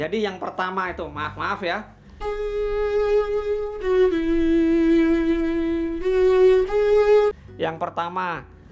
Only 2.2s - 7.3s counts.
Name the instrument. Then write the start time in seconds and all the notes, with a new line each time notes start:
viola
2.21 G#4
3.81 F#4
4.11 E4
6.01 F#4
6.67 G#4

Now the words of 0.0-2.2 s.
Jadi yang pertama itu maaf maaf ya.